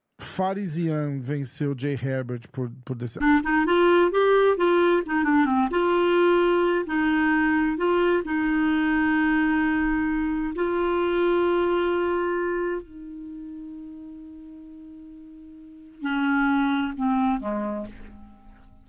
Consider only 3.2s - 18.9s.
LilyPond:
\new Staff \with { instrumentName = "clarinet" } { \time 4/4 \tempo 4 = 131 d'8 dis'8 f'4 g'4 f'4 | dis'8 d'8 c'8 f'2~ f'8 | dis'2 f'4 dis'4~ | dis'1 |
f'1~ | f'4 dis'2.~ | dis'1 | cis'2 c'4 gis4 | }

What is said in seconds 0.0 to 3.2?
Farisian venceu o Jay Herbert por, por desse...